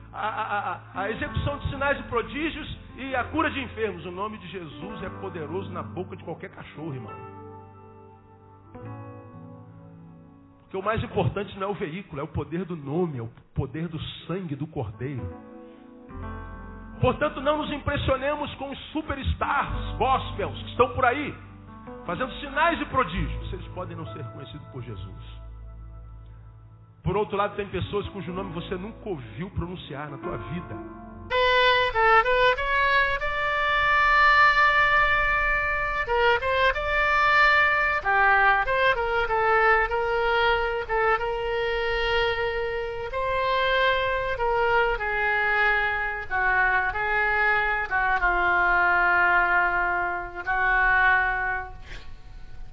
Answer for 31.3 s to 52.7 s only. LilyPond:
\new Staff \with { instrumentName = "oboe" } { \time 4/4 \tempo 4 = 94 b'4 a'8 b'8 cis''4 d''4~ | d''2.~ d''8 ais'8 | c''8 d''2 g'4 c''8 | ais'8 a'4 ais'4. a'8 ais'8~ |
ais'2~ ais'8 c''4.~ | c''8 ais'4 gis'2 fis'8~ | fis'8 gis'4. fis'8 f'4.~ | f'2 fis'2 | }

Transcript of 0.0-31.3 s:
a, a, execução de sinais e prodígios e a cura de enfermos. O nome de Jesus é poderoso na boca de qualquer cachorro, irmão. Porque o mais importante não é o veículo, é o poder do nome, é o poder do sangue do cordeiro. Portanto, não nos impressionemos com os superstars gospels que estão por aí, fazendo sinais e prodígios. Eles podem não ser conhecidos por Jesus. Por outro lado, tem pessoas cujo nome você nunca ouviu pronunciar na tua vida.